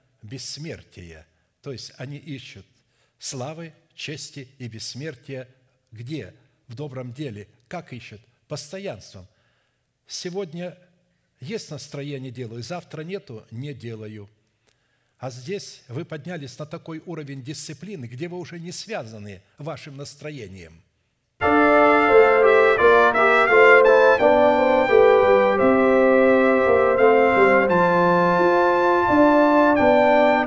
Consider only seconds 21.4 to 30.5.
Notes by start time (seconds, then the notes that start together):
21.41 D4 A4 D5 F5
22.08 A3 C5
22.42 G4 E5
22.77 A#3 F4 A#4 D5
23.13 G4 E5
23.46 A3 F4 C5 F5
23.84 E4 A5
24.18 B3 D4 D5 G5
24.56 C5
24.87 A3 G4 B4
25.22 G3
25.57 C4 C5 E5
26.66 A#3
26.97 A3 C4 F5
27.35 G3
27.68 F3 F4 A5
28.39 F4
29.07 D4 D5
29.75 B3 D4 G5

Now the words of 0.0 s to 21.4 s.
бессмертия– то есть они ищут славы, чести и бессмертия где? В добром деле. Как ищут? Постоянством. Сегодня есть настроение– делаю, завтра нету– не делаю. А здесь вы поднялись на такой уровень дисциплины, где вы уже не связаны вашим настроением.